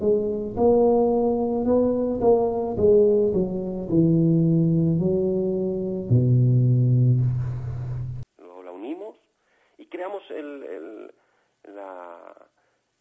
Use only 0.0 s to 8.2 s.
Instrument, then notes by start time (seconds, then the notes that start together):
tuba
0.00 G#3
0.56 A#3
1.64 B3
2.20 A#3
2.77 G#3
3.33 F#3
3.89 E3
4.99 F#3
6.09 B2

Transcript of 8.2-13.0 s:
Luego la unimos y creamos el, la,